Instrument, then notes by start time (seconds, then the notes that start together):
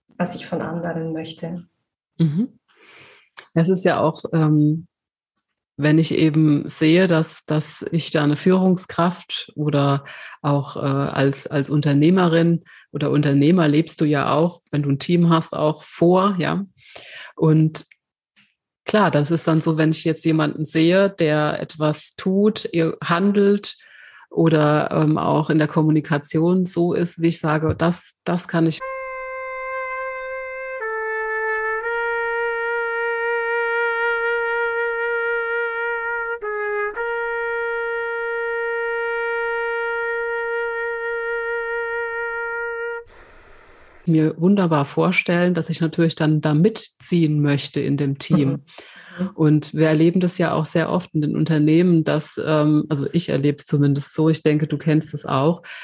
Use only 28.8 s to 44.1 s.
trumpet
28.80 C5
30.80 A4
31.82 A#4
36.42 G#4
36.95 A#4